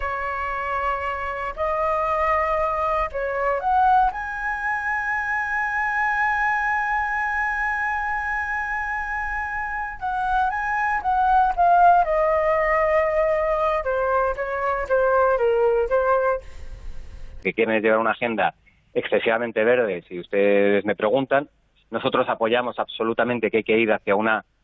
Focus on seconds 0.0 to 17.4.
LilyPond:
\new Staff \with { instrumentName = "flute" } { \time 4/4 \tempo 4 = 117 cis''2. dis''4~ | dis''2 cis''4 fis''4 | gis''1~ | gis''1~ |
gis''2.~ gis''8 fis''8~ | fis''8 gis''4 fis''4 f''4 dis''8~ | dis''2. c''4 | cis''4 c''4 ais'4 c''4 | }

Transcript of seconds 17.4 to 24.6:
que quieren es llevar una agenda excesivamente verde, si ustedes me preguntan. Nosotros apoyamos absolutamente que hay que ir hacia una